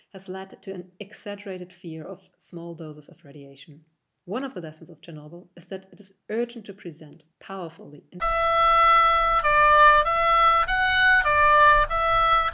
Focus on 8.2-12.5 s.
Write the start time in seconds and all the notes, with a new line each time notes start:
8.20 E5
9.43 D5
10.04 E5
10.66 F#5
11.24 D5
11.89 E5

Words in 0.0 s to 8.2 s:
has led to an exaggerated fear of small doses of radiation. One of the lessons of Chernobyl is that it is urgent to present powerfully, in